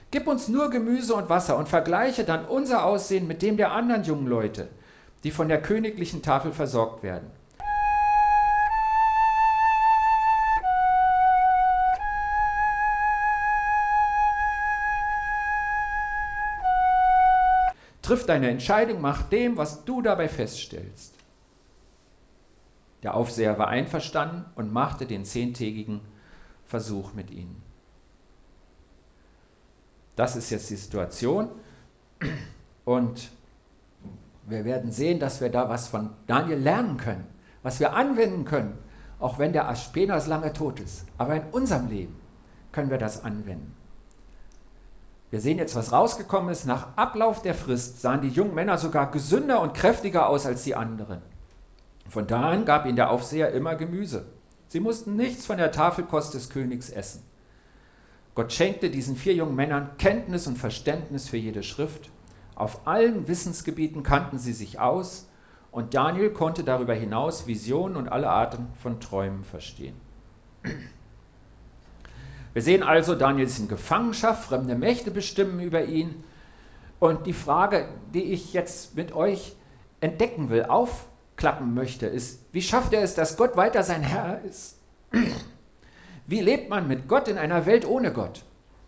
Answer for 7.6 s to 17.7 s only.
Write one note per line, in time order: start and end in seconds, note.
7.60 8.69 G#5
8.69 10.60 A5
10.60 11.96 F#5
11.98 16.60 G#5
16.60 17.70 F#5